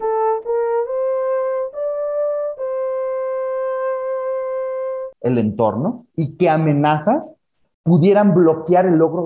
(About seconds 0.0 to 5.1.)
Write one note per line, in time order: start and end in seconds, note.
0.00 0.42 A4
0.45 0.86 A#4
0.86 1.71 C5
1.73 2.57 D5
2.57 5.13 C5